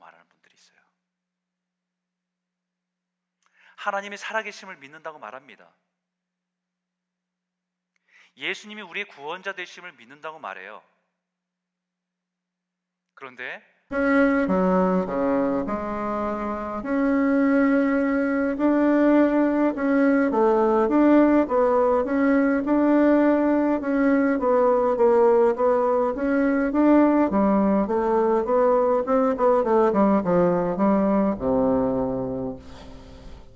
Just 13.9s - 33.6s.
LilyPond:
\new Staff \with { instrumentName = "bassoon" } { \time 4/4 \tempo 4 = 103 cis'4 fis4 cis4 gis4~ | gis4 cis'2. | d'2 cis'4 a4 | d'4 b4 cis'4 d'4~ |
d'4 cis'4 b4 ais4 | b4 cis'4 d'4 g4 | a4 b4 c'8 b8 a8 g8 | f4 g4 c2 | }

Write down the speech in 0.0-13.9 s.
말하는 분들이 있어요. 하나님의 살아계심을 믿는다고 말합니다. 예수님이 우리의 구원자 되심을 믿는다고 말해요. 그런데